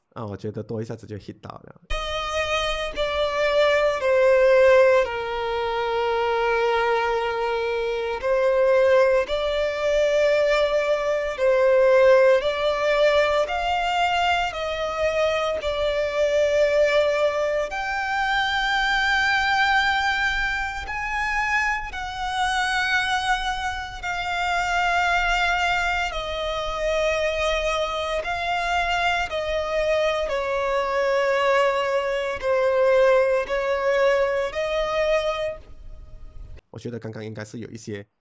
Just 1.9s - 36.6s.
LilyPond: \new Staff \with { instrumentName = "violin" } { \time 4/4 \tempo 4 = 57 dis''4 d''4 c''4 ais'4~ | ais'2 c''4 d''4~ | d''4 c''4 d''4 f''4 | dis''4 d''2 g''4~ |
g''2 gis''4 fis''4~ | fis''4 f''2 dis''4~ | dis''4 f''4 dis''4 cis''4~ | cis''4 c''4 cis''4 dis''4 | }